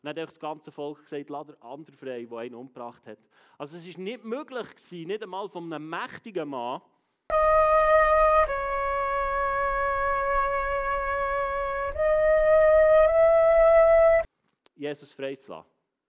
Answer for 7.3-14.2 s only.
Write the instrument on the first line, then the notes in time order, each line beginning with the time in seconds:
flute
7.30 D#5
8.47 C#5
11.94 D#5
13.07 E5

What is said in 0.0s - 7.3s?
Und dann hat das ganze Volk gesagt, lass der andere frei, der einen umgebracht hat. Also es war nicht möglich, gewesen, nicht einmal von einem mächtigen Mann,